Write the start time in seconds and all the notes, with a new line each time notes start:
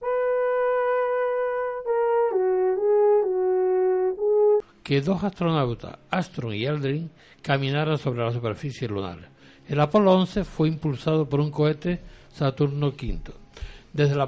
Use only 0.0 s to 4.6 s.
0.01 B4
1.85 A#4
2.31 F#4
2.76 G#4
3.22 F#4
4.17 G#4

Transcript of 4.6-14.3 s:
que dos astronautas, Armstrong y Aldrin, caminaran sobre la superficie lunar. El Apolo 11 fue impulsado por un cohete Saturno V desde la